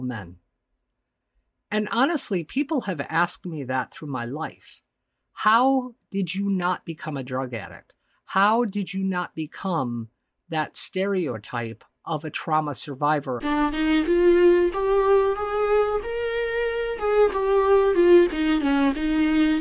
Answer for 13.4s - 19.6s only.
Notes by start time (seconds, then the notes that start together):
13.42 D4
13.72 D#4
14.06 F4
14.73 G4
15.35 G#4
16.03 A#4
16.98 G#4
17.32 G4
17.94 F4
18.32 D#4
18.60 C#4
18.95 D#4